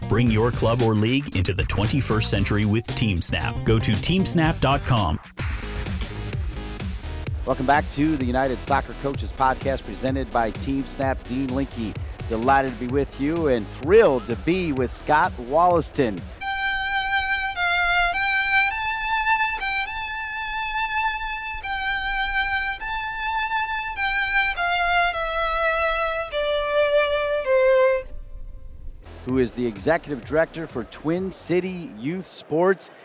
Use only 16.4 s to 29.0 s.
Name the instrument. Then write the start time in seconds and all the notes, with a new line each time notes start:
violin
16.40 G5
17.55 F5
18.13 G5
18.70 A5
19.60 G5
19.86 A5
21.63 G5
22.79 A5
23.96 G5
24.56 F5
25.13 E5
26.31 D5
27.44 C5